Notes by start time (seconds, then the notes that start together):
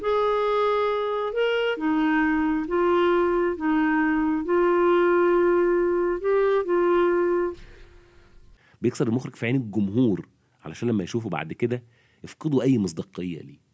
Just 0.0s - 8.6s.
0.00 G#4
1.33 A#4
1.77 D#4
2.67 F4
3.56 D#4
4.44 F4
6.20 G4
6.65 F4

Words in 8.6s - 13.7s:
بيكسر المخرج في عين الجمهور علشان لما يشوفوا بعد كده يفقدوا أي مصداقية ليه.